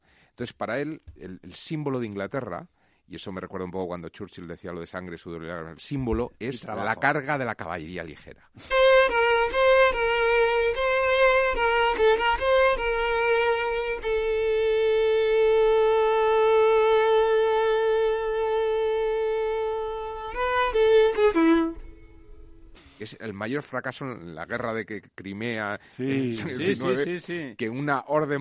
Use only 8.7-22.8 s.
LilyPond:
\new Staff \with { instrumentName = "violin" } { \time 4/4 \tempo 4 = 147 c''4 ais'4 c''4 ais'4~ | ais'4 c''2 ais'4 | a'8 ais'8 c''4 ais'2~ | ais'4 a'2.~ |
a'1~ | a'1~ | a'1~ | a'8 b'4 a'4 gis'8 e'4 | }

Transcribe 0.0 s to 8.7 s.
Entonces, para él, el símbolo de Inglaterra y eso me recuerda un poco cuando Churchill decía lo de sangre, sudor y. El símbolo es la carga de la caballería ligera.